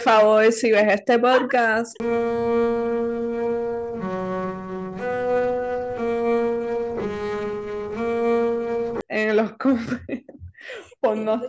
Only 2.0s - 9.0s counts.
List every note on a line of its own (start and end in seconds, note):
2.00 4.00 A#3
4.00 4.99 F#3
4.99 5.96 B3
5.96 6.96 A#3
7.00 7.96 G#3
7.96 8.96 A#3